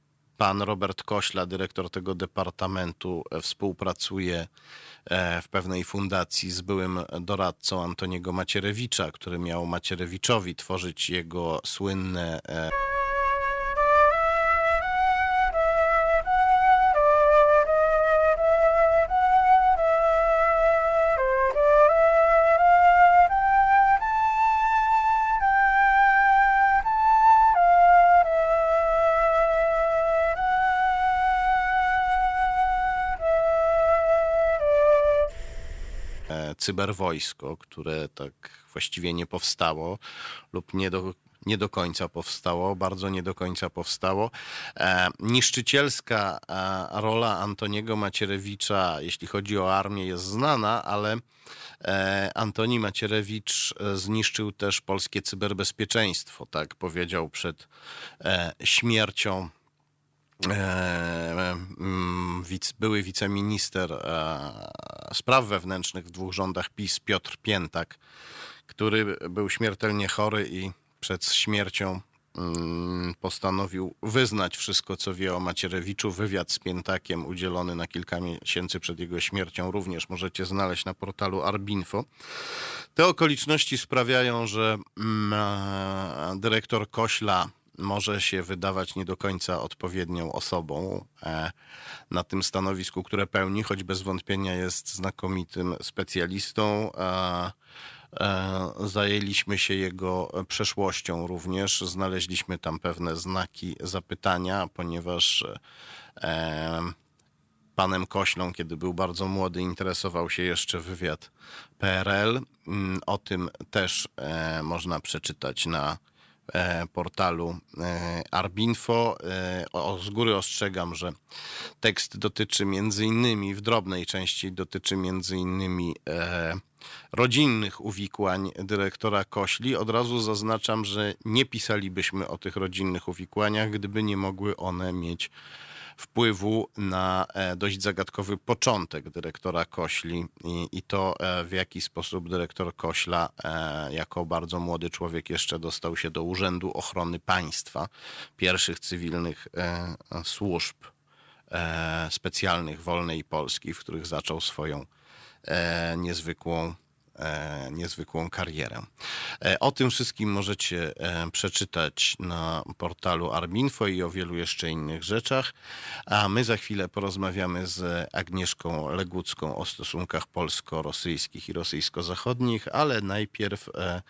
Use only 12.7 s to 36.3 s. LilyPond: \new Staff \with { instrumentName = "flute" } { \time 4/4 \tempo 4 = 85 cis''4. d''8 e''4 fis''4 | e''4 fis''4 d''4 dis''4 | e''4 fis''4 e''2 | c''8 d''8 e''4 f''4 g''4 |
a''2 g''2 | a''4 f''4 e''2~ | e''4 fis''2.~ | fis''4 e''2 d''4 | }